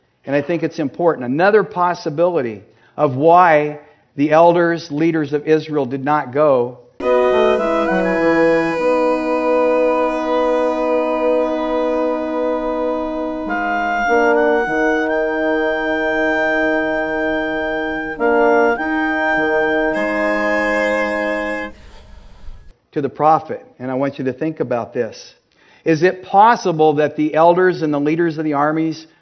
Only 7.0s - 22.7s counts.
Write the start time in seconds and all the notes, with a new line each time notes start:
7.00 B3 F#4 B4 D#5
7.31 A3
7.58 G#3 E4 E5
7.86 F#3 F#5
8.04 G#5
8.18 E3
8.76 B3 D#4 F#5
13.45 G#3 F5
14.06 A#3 D4 A#4
14.34 F#5
14.66 D#3 D#4
15.07 G5
18.16 A#3 D4 F5
18.76 D#4 G5
19.36 D#3
19.93 G#3 C5 G#5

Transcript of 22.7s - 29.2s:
to the prophet. And I want you to think about this. Is it possible that the elders and the leaders of the armies